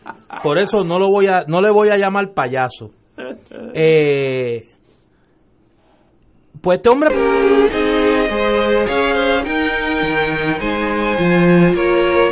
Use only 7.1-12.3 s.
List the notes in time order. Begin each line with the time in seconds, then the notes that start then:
7.10 A#3 C#4 G4 A#4
7.43 G#4
7.69 C4 D#4 G#4 D#5
8.29 G#3 G#4 C5
8.86 C#4 C#5 F5
9.13 C5
9.42 D#4 A#4 G5
10.02 D#3
10.59 G#3 C5 G#5
11.17 F3 F4
11.73 A#3 A#4 C#5